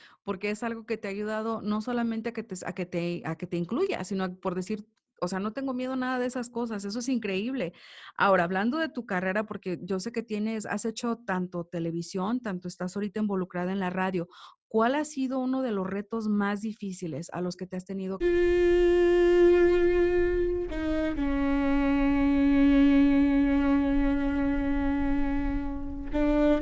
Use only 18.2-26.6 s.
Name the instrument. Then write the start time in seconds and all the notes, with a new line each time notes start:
viola
18.20 F4
20.70 D#4
21.15 C#4
26.12 D4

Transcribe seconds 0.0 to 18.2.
porque es algo que te ha ayudado no solamente a que te, a que te, a que te incluya, sino por decir, o sea, no tengo miedo nada de esas cosas, eso es increíble. Ahora, hablando de tu carrera, porque yo sé que tienes, has hecho tanto televisión, tanto estás ahorita involucrada en la radio, ¿cuál ha sido uno de los retos más difíciles a los que te has tenido